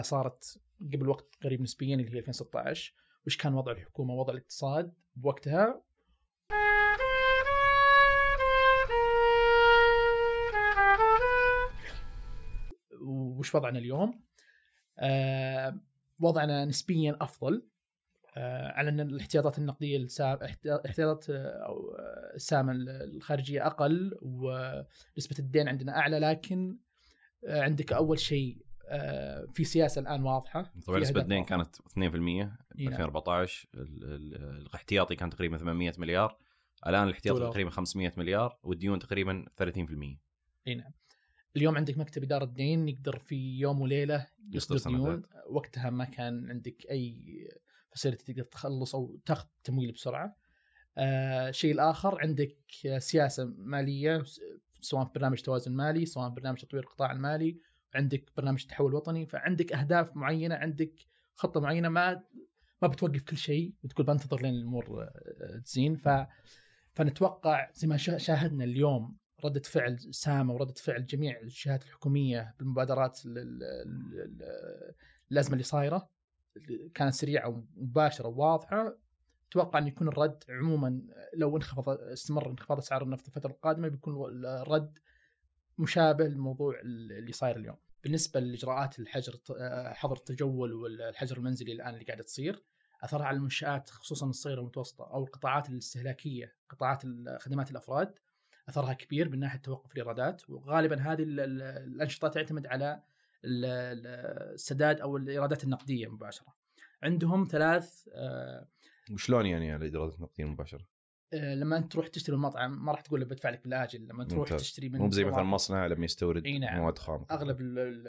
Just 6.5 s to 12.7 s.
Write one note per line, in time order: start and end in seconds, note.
6.50 6.97 G#4
6.99 7.44 C5
7.44 8.38 C#5
8.38 8.85 C5
8.89 10.52 A#4
10.52 10.75 G#4
10.75 10.97 G4
10.97 11.20 A4
11.20 11.67 B4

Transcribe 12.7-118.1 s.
وش وضعنا اليوم؟ وضعنا نسبيا أفضل آه، على أن الاحتياطات النقدية السام احتياطات آه، أو آه، السامة الخارجية أقل ونسبة الدين عندنا أعلى لكن آه، عندك أول شيء آه، في سياسة الآن واضحة طبعا نسبة الدين. كانت 2% ب إي نعم. 2014 ال- ال- الاحتياطي كان تقريبا 800 مليار الآن الاحتياطي. تقريبا 500 مليار والديون تقريبا 30% إي نعم اليوم عندك مكتب إدارة دين يقدر في يوم وليلة يصدر ديون سندات. وقتها ما كان عندك أي facility تقدر تخلص أو تاخذ تمويل بسرعة. آه الشيء الآخر عندك سياسة مالية سواء برنامج توازن مالي سواء برنامج تطوير القطاع المالي عندك برنامج تحول وطني فعندك أهداف معينة عندك خطة معينة ما ما بتوقف كل شيء وتقول بنتظر لين الأمور آه، تزين ف فنتوقع زي ما شا- شاهدنا اليوم ردة فعل سامة وردة فعل جميع الجهات الحكومية بالمبادرات ال- ال- ال- الأزمة اللي صايرة كانت سريعة ومباشرة وواضحة أتوقع أن يكون الرد عموما لو انخفض استمر انخفاض أسعار النفط الفترة القادمة بيكون الرد مشابه للموضوع اللي صاير اليوم. بالنسبة لإجراءات الحجر حظر التجول والحجر المنزلي الآن اللي قاعدة تصير اثرها على المنشآت خصوصا الصغيرة والمتوسطة أو القطاعات الاستهلاكية، قطاعات خدمات الأفراد أثرها كبير من ناحية توقف الإيرادات وغالبا هذه ال- ال- الأنشطة تعتمد على ال- ال- السداد أو الإيرادات النقدية مباشرة. عندهم ثلاث آه، وشلون يعني الإيرادات النقدية المباشره؟ آه، لما انت تروح تشتري من المطعم ما راح تقول له بدفع لك بالآجل لما تروح ممتاز. تشتري من مو زي مثلا مصنع لما يستورد إي نعم. مواد خام أغلب ال- ال-